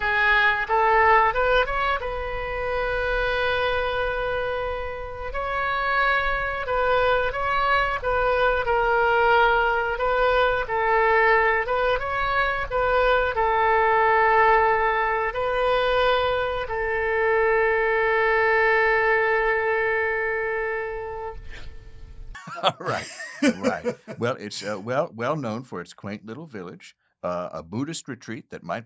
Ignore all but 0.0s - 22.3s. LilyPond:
\new Staff \with { instrumentName = "oboe" } { \time 4/4 \tempo 4 = 90 gis'4 a'4 b'8 cis''8 b'4~ | b'1 | cis''2 b'4 cis''4 | b'4 ais'2 b'4 |
a'4. b'8 cis''4 b'4 | a'2. b'4~ | b'4 a'2.~ | a'1 | }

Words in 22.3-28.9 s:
right, right. Well, it's uh, well well known for its quaint little village, uh, a Buddhist retreat that might